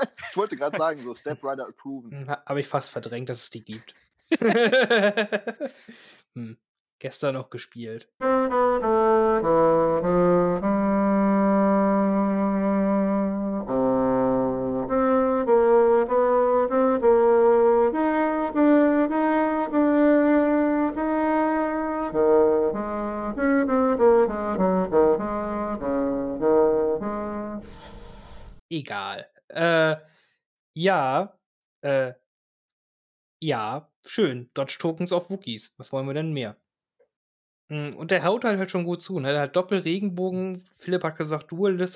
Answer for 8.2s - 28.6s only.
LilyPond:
\new Staff \with { instrumentName = "bassoon" } { \time 4/4 \tempo 4 = 99 c'8 b8 a4 e4 f4 | g1~ | g4 c2 c'4 | ais4 b4 c'8 ais4. |
dis'4 d'4 dis'4 d'4~ | d'4 dis'2 dis4 | gis4 cis'8 c'8 ais8 gis8 fis8 dis8 | gis4 cis4 dis4 gis4 | }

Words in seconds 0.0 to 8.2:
ich wollte gerade sagen, so Step Rider approven. Hm, Habe ich fast verdrängt, dass es die gibt. hm, gestern noch gespielt.